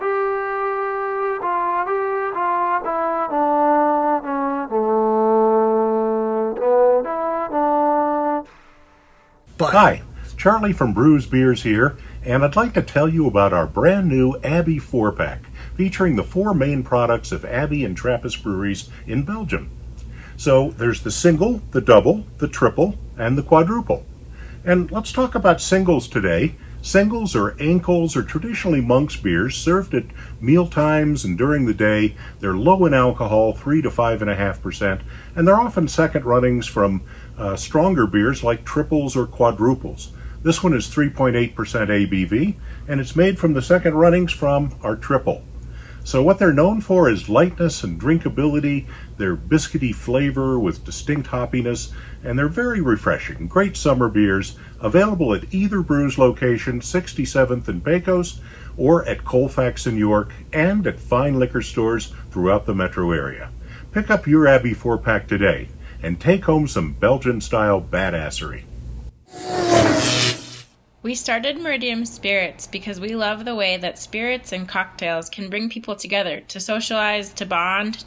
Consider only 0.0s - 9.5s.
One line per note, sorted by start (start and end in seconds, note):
0.00 1.41 G4
1.41 1.86 F4
1.86 2.33 G4
2.34 2.81 F4
2.84 3.30 E4
3.30 4.22 D4
4.22 4.68 C#4
4.68 6.56 A3
6.57 7.04 B3
7.04 7.51 E4
7.51 8.44 D4